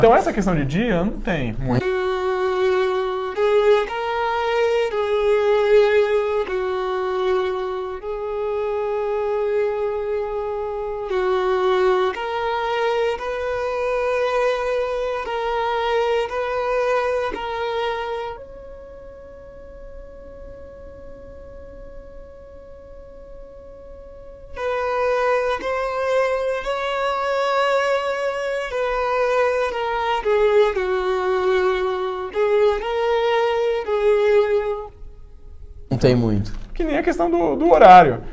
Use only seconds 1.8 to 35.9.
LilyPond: \new Staff \with { instrumentName = "violin" } { \time 4/4 \tempo 4 = 58 fis'4. gis'8 ais'4 gis'4~ | gis'8 fis'4. gis'2~ | gis'4 fis'4 ais'4 b'4~ | b'4 ais'4 b'4 ais'4 |
cis''1~ | cis''2 b'4 c''4 | cis''2 b'4 ais'8 gis'8 | fis'4. gis'8 ais'4 gis'4 | }